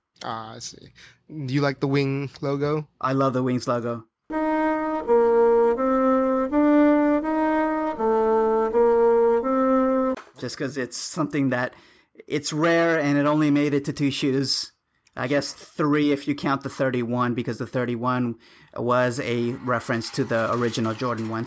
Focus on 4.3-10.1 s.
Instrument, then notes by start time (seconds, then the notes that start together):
bassoon
4.30 D#4
5.06 A#3
5.75 C4
6.50 D4
7.22 D#4
7.97 A3
8.71 A#3
9.42 C4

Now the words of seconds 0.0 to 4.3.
ah, I see. Do you like the wing logo? I love the Wings logo,